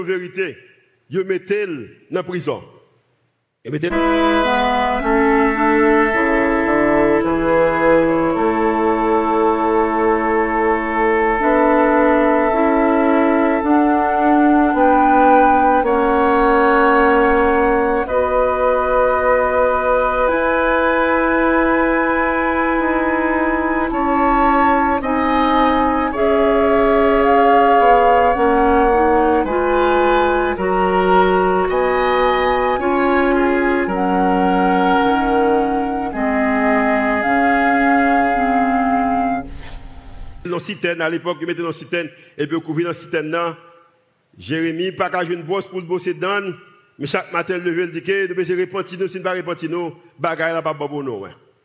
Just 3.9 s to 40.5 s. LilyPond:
<<
  \new Staff \with { instrumentName = "flute" } { \time 4/4 \tempo 4 = 54 e''2. b'8. cis''16~ | cis''2~ cis''8. e''4~ e''16~ | e''8. fis''4 g''4 fis''4~ fis''16~ | fis''8. dis''2 gis''4~ gis''16~ |
gis''2 a''4 gis''4 | e''4 f''4 fis''4 gis''4 | ais''4 gis''2 fis''4~ | fis''4 dis''4 f''2 | }
  \new Staff \with { instrumentName = "oboe" } { \time 4/4 b'4 a'2 gis'4 | a'1~ | a'4.~ a'16 b'4 cis''4~ cis''16~ | cis''8. b'2.~ b'16~ |
b'2 cis''4 dis''4 | cis''2. b'4 | ais'4 dis''4 cis''8 gis'8 ais'4~ | ais'4 gis'2. | }
  \new Staff \with { instrumentName = "clarinet" } { \time 4/4 e'8 b8 cis'8 d'8 e'2~ | e'2~ e'8. d'4 e'16~ | e'8. d'2 cis'4~ cis'16~ | cis'8. fis'2 e'4~ e'16~ |
e'2. dis'4 | gis'2 cis'8 dis'8 f'4 | fis'2 f'4 cis'4~ | cis'4 c'4 cis'4 c'4 | }
  \new Staff \with { instrumentName = "bassoon" } { \time 4/4 gis4 a4 cis8 d8 e4 | a2~ a8. b4 cis'16~ | cis'8. d'4 b4 ais4~ ais16~ | ais8. b2 e'4~ e'16~ |
e'4 dis'4 cis'4 c'4 | cis'4. b8 ais4 gis4 | fis4 b4 cis'4 fis4 | dis4 gis4 cis2 | }
>>